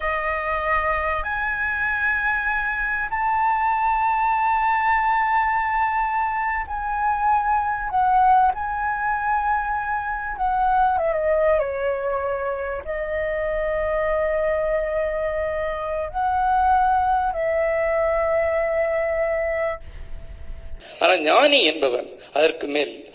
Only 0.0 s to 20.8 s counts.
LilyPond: \new Staff \with { instrumentName = "flute" } { \time 4/4 \tempo 4 = 97 dis''2 gis''2~ | gis''4 a''2.~ | a''2~ a''8. gis''4~ gis''16~ | gis''8. fis''4 gis''2~ gis''16~ |
gis''8. fis''4 e''16 dis''8. cis''4~ cis''16~ | cis''8. dis''2.~ dis''16~ | dis''2 fis''2 | e''1 | }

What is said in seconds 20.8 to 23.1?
ஆனால் ஞானி என்பவன் அதற்கு மேல்